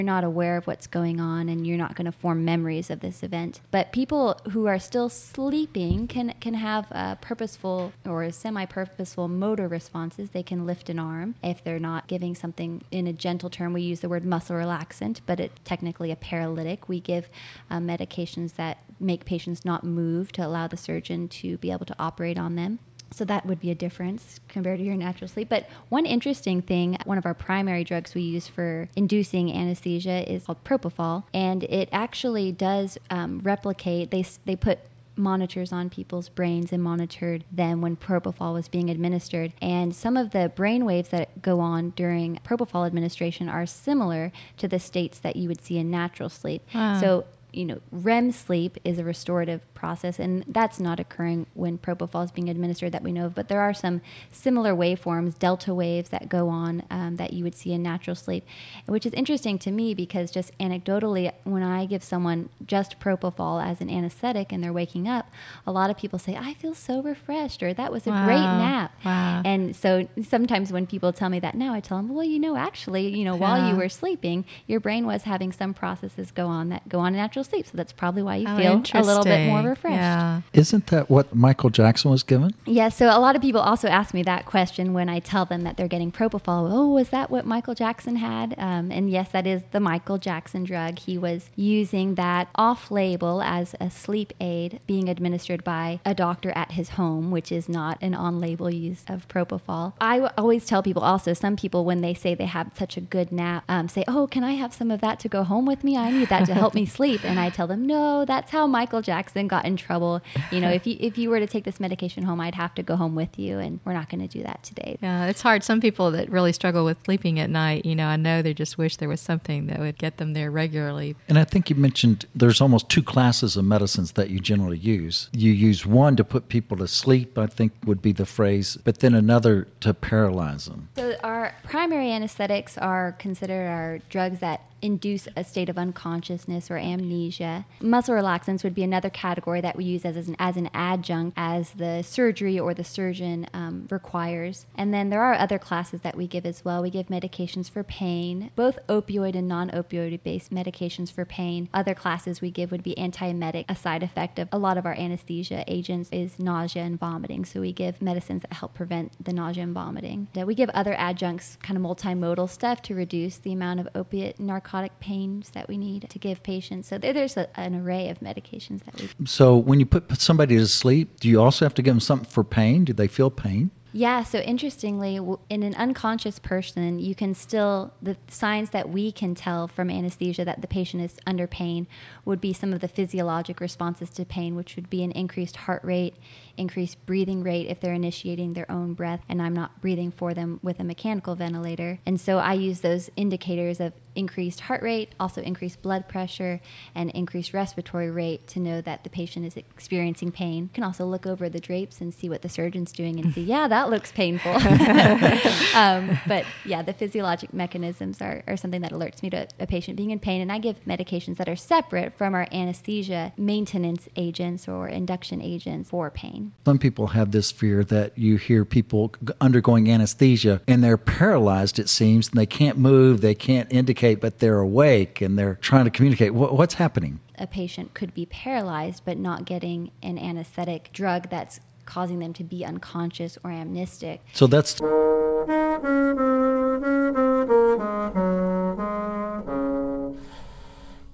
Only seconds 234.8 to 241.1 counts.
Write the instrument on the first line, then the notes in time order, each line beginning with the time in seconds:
bassoon
234.80 D#3
235.46 D#4
235.82 C#4
236.15 C4
236.80 C#4
237.13 C4
237.48 A#3
237.76 G#3
238.14 F#3
238.76 G#3
239.46 C#3